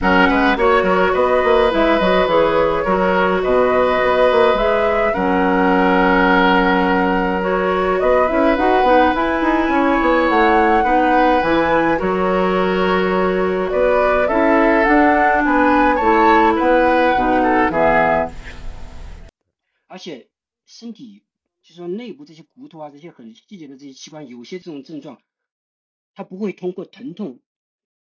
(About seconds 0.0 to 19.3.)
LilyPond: <<
  \new Staff \with { instrumentName = "flute" } { \time 4/4 \tempo 4 = 105 fis''4 cis''4 dis''4 e''8 dis''8 | cis''2 dis''2 | e''4 fis''2.~ | fis''4 cis''4 dis''8 e''8 fis''4 |
gis''2 fis''2 | gis''4 cis''2. | d''4 e''4 fis''4 gis''4 | a''4 fis''2 e''4 | }
  \new Staff \with { instrumentName = "oboe" } { \time 4/4 ais'8 b'8 cis''8 ais'8 b'2~ | b'4 ais'4 b'2~ | b'4 ais'2.~ | ais'2 b'2~ |
b'4 cis''2 b'4~ | b'4 ais'2. | b'4 a'2 b'4 | cis''4 b'4. a'8 gis'4 | }
  \new Staff \with { instrumentName = "clarinet" } { \time 4/4 cis'4 fis'2 e'8 fis'8 | gis'4 fis'2. | gis'4 cis'2.~ | cis'4 fis'4. e'8 fis'8 dis'8 |
e'2. dis'4 | e'4 fis'2.~ | fis'4 e'4 d'2 | e'2 dis'4 b4 | }
  \new Staff \with { instrumentName = "bassoon" } { \time 4/4 fis8 gis8 ais8 fis8 b8 ais8 gis8 fis8 | e4 fis4 b,4 b8 ais8 | gis4 fis2.~ | fis2 b8 cis'8 dis'8 b8 |
e'8 dis'8 cis'8 b8 a4 b4 | e4 fis2. | b4 cis'4 d'4 b4 | a4 b4 b,4 e4 | }
>>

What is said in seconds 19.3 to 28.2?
而且身体就是说内部这些骨头啊，这些很细节的这些器官，有些这种症状，它不会通过疼痛